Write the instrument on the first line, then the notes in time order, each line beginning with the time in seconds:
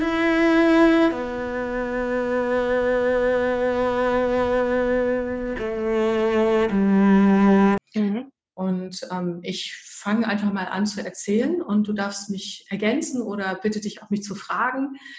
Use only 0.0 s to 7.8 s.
cello
0.00 E4
1.11 B3
5.58 A3
6.70 G3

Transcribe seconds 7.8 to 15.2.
Mhm. Und ähm, ich fange einfach mal an zu erzählen und du darfst mich ergänzen oder bitte dich auch mich zu fragen.